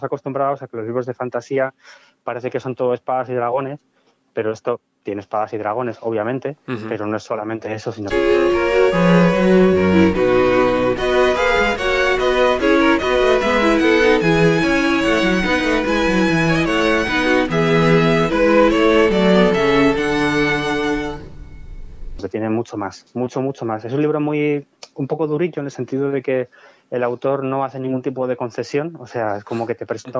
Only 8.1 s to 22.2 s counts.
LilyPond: <<
  \new Staff \with { instrumentName = "violin" } { \time 4/4 \tempo 4 = 147 cis''1~ | cis''4 b'2 dis''4 | f''4 fis''4 dis''4 cis''4 | dis''4 e''4 fis''4 gis''4~ |
gis''4 fis''2 gis''4~ | gis''4 fis''2 e''4~ | e''4 b'4 cis''4 d''4 | e''4 fis''2. | }
  \new Staff \with { instrumentName = "violin" } { \time 4/4 gis'4 ais'4 b'2 | ais'4 fis'2 b'4~ | b'4 cis''4 b'4 gis'8 ais'8 | b'2 a'4 gis'4 |
cis''2 b'2~ | b'8 cis''16 dis''16 cis''4 b'8 fis'8 gis'4~ | gis'4 b'4 a'2~ | a'1 | }
  \new Staff \with { instrumentName = "viola" } { \time 4/4 f'4. fis'8 gis'4 fis'4~ | fis'8 e'8 dis'2 fis'4 | gis'4 fis'2 e'4 | fis'4 b8 e'4 dis'8 e'4~ |
e'2 dis'4 e'4~ | e'2 dis'4 b4~ | b4 e'2 a8 b8 | cis'4 d'2. | }
  \new Staff \with { instrumentName = "cello" } { \time 4/4 cis'8 c'8 ais4 f4 fis4 | fis,4 b,2 b4 | ais8 gis8 ais4 b4 cis'4 | b8 a8 gis4 b4 e4 |
cis'4 a8 fis8 b8 a8 gis8 fis8 | e4 a4 b4 e4~ | e4 gis4 a4 fis4 | cis4 d2. | }
>>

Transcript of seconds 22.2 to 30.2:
que tiene mucho más, mucho, mucho más. Es un libro muy, un poco durillo en el sentido de que el autor no hace ningún tipo de concesión, o sea, es como que te presenta